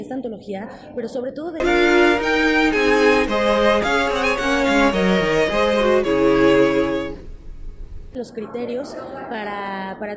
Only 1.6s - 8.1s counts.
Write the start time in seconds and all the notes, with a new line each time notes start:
1.60 D4 F4 A#4 F5
2.18 D#4 G5
2.71 C4 G#4 G#5
3.26 G#3 G#4 C5 D#5
3.82 C#4 C#5 F5
4.09 C4 F#5
4.23 G#5
4.38 A#3 C#4 F#5
4.64 G#3 F5
4.92 F#3 A#4 D#5
5.20 D#3
5.49 G#3 G#4 C5
5.80 F#4
6.03 C#3 E4 G#4 C#5